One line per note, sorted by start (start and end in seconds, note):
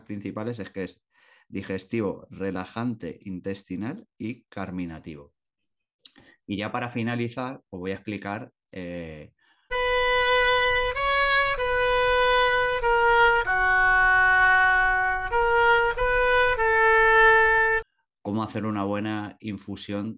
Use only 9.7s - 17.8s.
9.70 10.94 B4
10.94 11.57 C#5
11.57 12.81 B4
12.81 13.44 A#4
13.45 15.31 F#4
15.31 15.93 A#4
15.96 16.57 B4
16.57 17.82 A4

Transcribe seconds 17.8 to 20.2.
cómo hacer una buena infusión